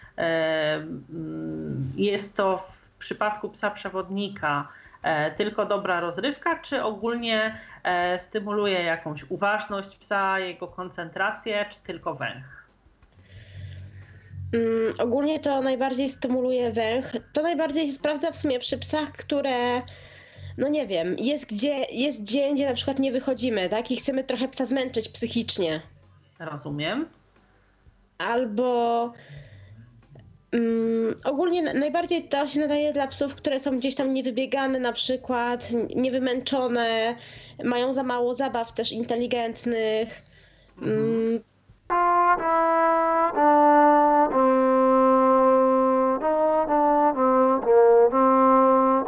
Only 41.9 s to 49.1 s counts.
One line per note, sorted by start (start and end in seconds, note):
41.90 42.38 F4
42.38 43.33 E4
43.35 44.30 D4
44.32 46.20 C4
46.20 46.67 D#4
46.67 47.14 D4
47.14 47.61 C4
47.63 48.10 A#3
48.10 49.05 C4